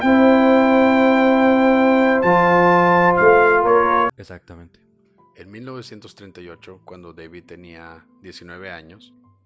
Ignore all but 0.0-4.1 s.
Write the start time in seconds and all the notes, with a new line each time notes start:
0.00 C4 E4 C5 G5
2.21 F3 F4 A5
3.16 A3 F5
3.61 A#3 A#4 C#5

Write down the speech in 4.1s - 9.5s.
Exactamente. En 1938, cuando David tenía 19 años,